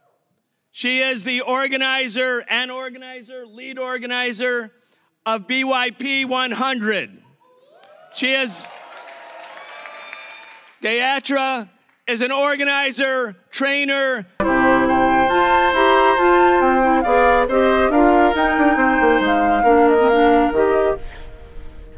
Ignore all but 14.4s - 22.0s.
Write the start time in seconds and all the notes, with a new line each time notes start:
14.40 E4 C5
14.46 C3 G4
14.88 C5 G5
15.27 F4 A5
15.72 E4 G4 A#5
16.17 F4 A5
16.60 C4 G5
16.81 E4
17.01 B3 G#4 D5 F5
17.47 C4 G4 C5 D#5
17.89 D4 F4 A#4 F5
18.33 D#4 G5
18.57 D4
18.76 C4 C5
19.00 A#3
19.20 G#3 F5
19.63 A#3 D4 A#4
19.88 D#5
19.99 C4
20.08 D4 F5
20.51 D#3 G4 D#5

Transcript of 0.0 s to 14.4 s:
She is the organizer and organizer, lead organizer of BYP 100. She is, D'atra is an organizer, trainer,